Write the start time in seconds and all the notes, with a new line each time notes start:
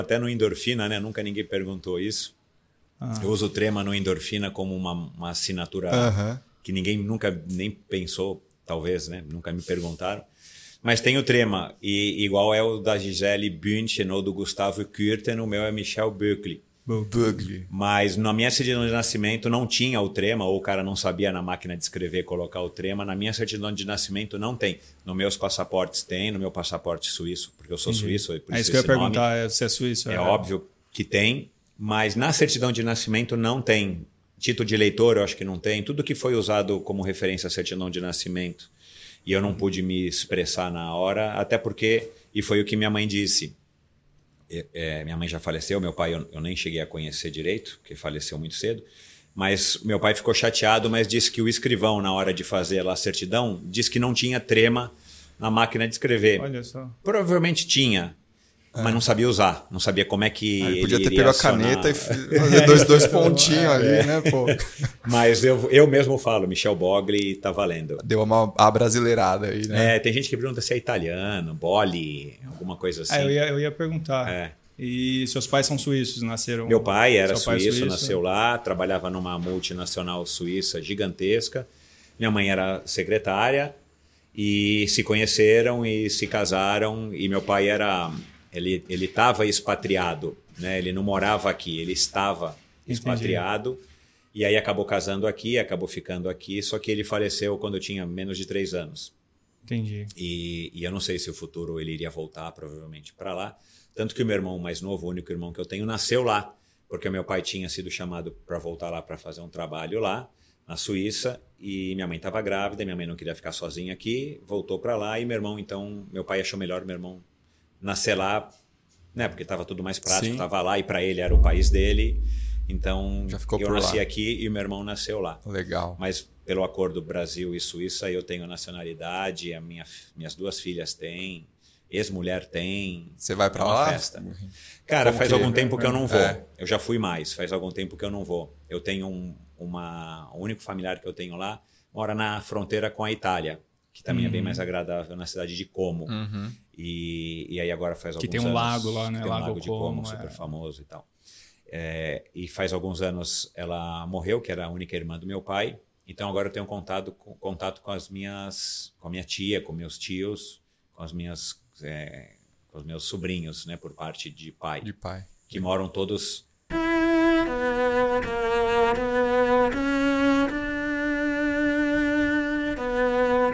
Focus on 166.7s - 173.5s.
166.70 E4
167.47 B3
168.23 A#3
168.95 B3
169.73 C#4
170.49 D4
172.77 B3